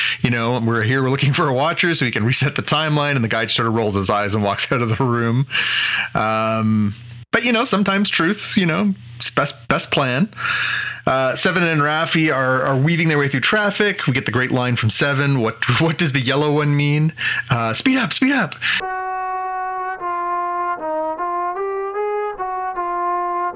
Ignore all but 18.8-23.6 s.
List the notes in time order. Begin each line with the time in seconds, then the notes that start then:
18.80 F#4
19.99 F4
20.78 D#4
21.17 F4
21.55 G4
21.94 G#4
22.37 F#4
22.75 F4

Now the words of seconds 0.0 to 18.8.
you know, we're here. We're looking for a watcher so we can reset the timeline." And the guy sort of rolls his eyes and walks out of the room. Um, but you know, sometimes truth, you know, best best plan. Uh, Seven and Raffi are, are weaving their way through traffic. We get the great line from Seven. What what does the yellow one mean? Uh, speed up, speed up.